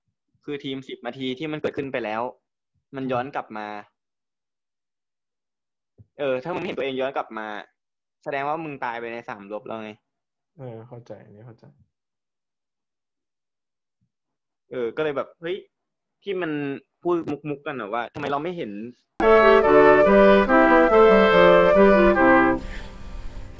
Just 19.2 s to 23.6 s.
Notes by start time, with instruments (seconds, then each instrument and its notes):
19.20 bassoon A3, clarinet A4, oboe C#5, flute E5
19.42 clarinet G4
19.62 bassoon D3, clarinet F#4, oboe A4, flute D5
20.03 bassoon G3, clarinet G4, oboe B4
20.46 bassoon C4, clarinet E4, oboe G4, flute E5
20.67 bassoon B3
20.89 bassoon A3, clarinet A4, oboe C5
21.08 bassoon G3
21.31 bassoon F3, flute D5
21.74 bassoon G3, clarinet G4, oboe B4
21.94 clarinet F4
22.14 bassoon C3, clarinet E4, oboe G4, flute C5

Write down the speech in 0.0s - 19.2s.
คือทีมสิบนาทีที่มันเกิดขึ้นไปแล้วมันย้อนกลับมาเออ ถ้ามึงเห็นตัวเองย้อนกลับมาแสดงว่ามึงตายไปในสนามรบแล้วไงเออ เข้าใจอันนี้เข้าใจเออ ก็เลยแบบเฮ้ยที่มันพูดมุกๆกันอะว่าทำไมเราไม่เห็น